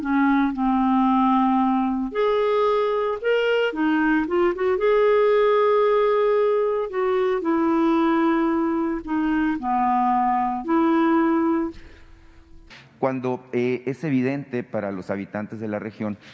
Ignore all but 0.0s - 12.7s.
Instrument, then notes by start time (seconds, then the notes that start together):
clarinet
0.00 C#4
0.52 C4
2.11 G#4
3.21 A#4
3.73 D#4
4.27 F4
4.54 F#4
4.77 G#4
6.90 F#4
7.41 E4
9.04 D#4
9.59 B3
10.64 E4